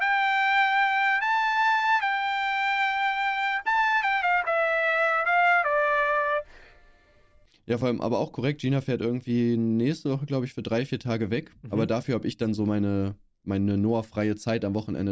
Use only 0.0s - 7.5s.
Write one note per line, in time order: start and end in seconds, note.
0.00 1.21 G5
1.21 2.01 A5
2.01 3.62 G5
3.65 4.02 A5
4.02 4.23 G5
4.23 4.43 F5
4.46 5.25 E5
5.25 5.64 F5
5.64 6.44 D5